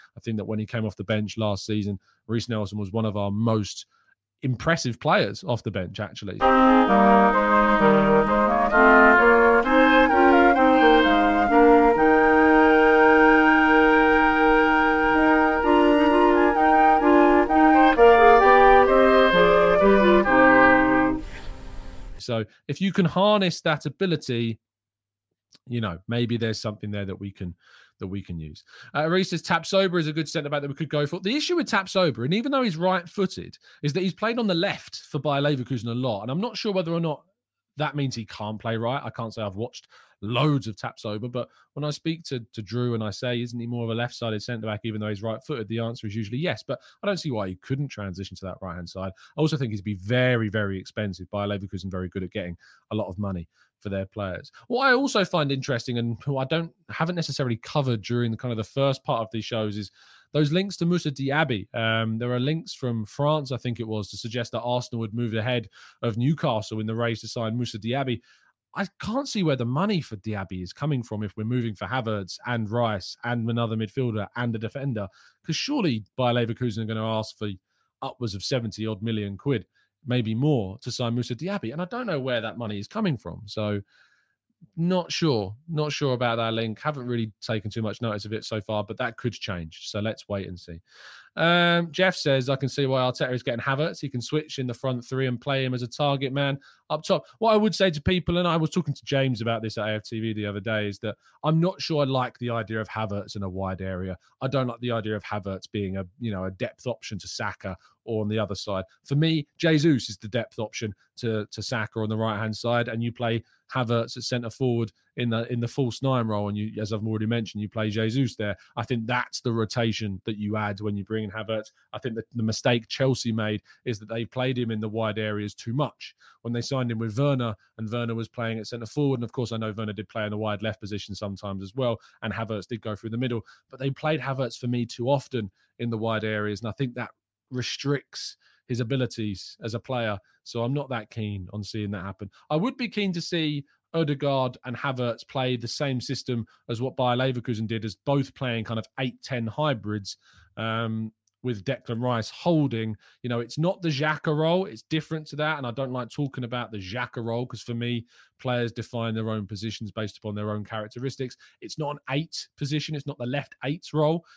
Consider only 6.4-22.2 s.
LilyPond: <<
  \new Staff \with { instrumentName = "flute" } { \time 4/4 \tempo 4 = 130 g'8 gis'8 ais'4 c''4 ais'4 | c''8 cis''8 dis''4 cis''4 gis''4 | g''8 f''8 g''4 f''2 | g''1~ |
g''1 | ais''4. gis''8 g''4 gis''4 | g''4 f''4 g''4 dis''4 | d''2 c''2 | }
  \new Staff \with { instrumentName = "oboe" } { \time 4/4 dis'1~ | dis'4 f'2 c''4 | ais'4 c''2 ais'4~ | ais'1~ |
ais'1~ | ais'1~ | ais'8 c''8 d''2 c''4~ | c''4 b'4 g'2 | }
  \new Staff \with { instrumentName = "clarinet" } { \time 4/4 c'4 ais4 gis4 dis4 | gis8 ais8 c'4 ais4 dis'4 | f'4 dis'2 d'4 | dis'1~ |
dis'1 | f'8. dis'16 f'4 dis'4 f'4 | dis'4 ais'8 gis'8 g'2 | gis'4 g'8 f'8 dis'2 | }
  \new Staff \with { instrumentName = "bassoon" } { \time 4/4 c'4 g4 gis4 g4 | gis4 a4 ais4 c'4 | cis'4 c'8 ais8 gis4 ais4 | dis1~ |
dis2. dis'4 | d'2 dis'4 d'4 | dis'4 ais4 b4 c'4 | f4 g4 c2 | }
>>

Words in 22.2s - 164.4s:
So if you can harness that ability, you know, maybe there's something there that we can that we can use. Uh, Reese says Tapsoba is a good centre back that we could go for. The issue with Tapsoba, and even though he's right footed, is that he's played on the left for Bayer Leverkusen a lot. And I'm not sure whether or not that means he can't play right. I can't say I've watched loads of Tapsoba, but when I speak to, to Drew and I say, isn't he more of a left sided centre back, even though he's right footed? The answer is usually yes. But I don't see why he couldn't transition to that right hand side. I also think he'd be very, very expensive. Bayer Leverkusen very good at getting a lot of money for their players. What I also find interesting and who I don't haven't necessarily covered during the kind of the first part of these shows is those links to Moussa Diaby. Um, there are links from France, I think it was, to suggest that Arsenal would move ahead of Newcastle in the race to sign Moussa Diaby. I can't see where the money for Diaby is coming from if we're moving for Havertz and Rice and another midfielder and a defender. Because surely Bayer Leverkusen are going to ask for upwards of 70 odd million quid, maybe more, to sign Moussa Diaby. And I don't know where that money is coming from. So not sure. Not sure about that link. Haven't really taken too much notice of it so far, but that could change. So let's wait and see. Um, Jeff says, I can see why Arteta is getting Havertz. He can switch in the front three and play him as a target man up top. What I would say to people, and I was talking to James about this at AFTV the other day, is that I'm not sure I like the idea of Havertz in a wide area. I don't like the idea of Havertz being a you know a depth option to Saka or on the other side. For me, Jesus is the depth option to to Saka on the right hand side, and you play Havertz at centre forward in the in the false nine role, and you, as I've already mentioned, you play Jesus there. I think that's the rotation that you add when you bring in Havertz. I think that the mistake Chelsea made is that they played him in the wide areas too much when they signed him with Werner, and Werner was playing at centre forward. And of course, I know Werner did play in the wide left position sometimes as well, and Havertz did go through the middle, but they played Havertz for me too often in the wide areas, and I think that restricts his abilities as a player. So I'm not that keen on seeing that happen. I would be keen to see Odegaard and Havertz play the same system as what Bayer Leverkusen did, as both playing kind of 8 10 hybrids. Um, with Declan Rice holding. You know, it's not the Xhaka role, it's different to that. And I don't like talking about the Xhaka role because for me, players define their own positions based upon their own characteristics. It's not an eight position, it's not the left eight role.